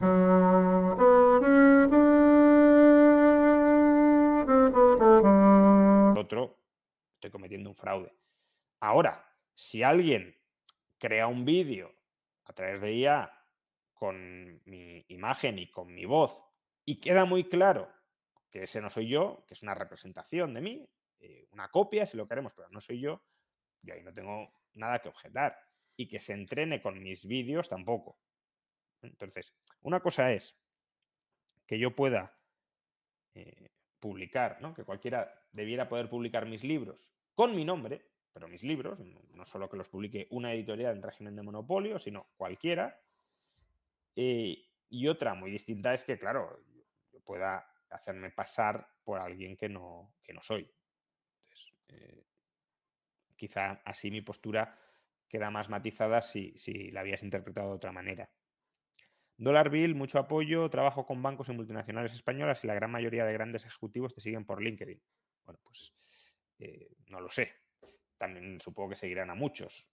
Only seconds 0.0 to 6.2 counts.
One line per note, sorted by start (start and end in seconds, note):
0.01 0.96 F#3
0.97 1.40 B3
1.40 1.87 C#4
1.90 4.46 D4
4.46 4.70 C4
4.72 4.96 B3
4.98 5.21 A3
5.21 6.15 G3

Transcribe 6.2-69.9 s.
otro, estoy cometiendo un fraude. Ahora, si alguien crea un vídeo a través de IA con mi imagen y con mi voz y queda muy claro que ese no soy yo, que es una representación de mí, eh, una copia si lo queremos, pero no soy yo, yo ahí no tengo nada que objetar y que se entrene con mis vídeos tampoco. Entonces, una cosa es que yo pueda eh, publicar, ¿no? que cualquiera debiera poder publicar mis libros con mi nombre, pero mis libros, no solo que los publique una editorial en régimen de monopolio, sino cualquiera. Eh, y otra muy distinta es que, claro, yo pueda hacerme pasar por alguien que no, que no soy. Eh, quizá así mi postura queda más matizada si, la habías interpretado de otra manera. Dollar Bill, mucho apoyo, trabajo con bancos y multinacionales españolas y la gran mayoría de grandes ejecutivos te siguen por LinkedIn. Bueno, pues eh, no lo sé. También supongo que seguirán a muchos,